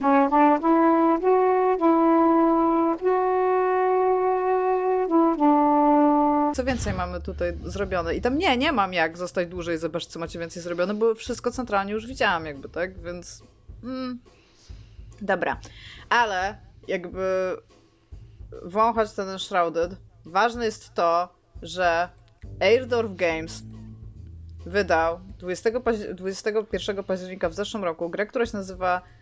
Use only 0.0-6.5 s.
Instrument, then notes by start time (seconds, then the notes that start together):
saxophone
0.01 C#4
0.29 D4
0.59 E4
1.19 F#4
1.77 E4
2.99 F#4
5.07 E4
5.35 D4